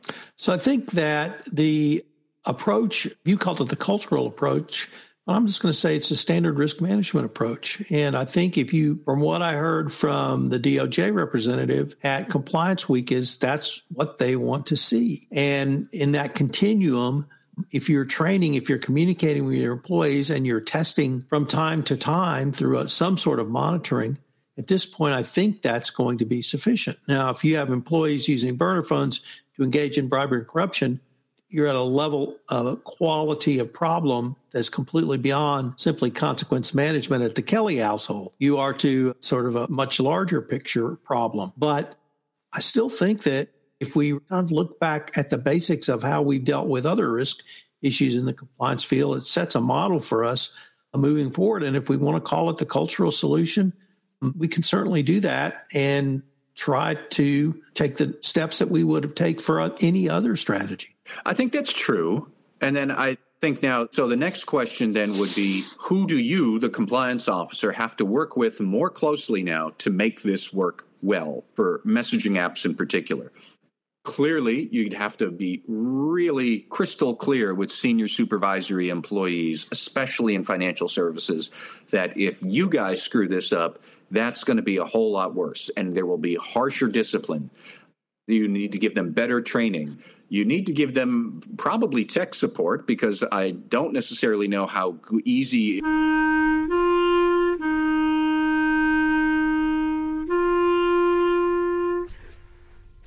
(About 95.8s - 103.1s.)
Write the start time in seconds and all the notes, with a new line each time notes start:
95.80 D#4
96.67 F4
97.57 D#4
100.27 F4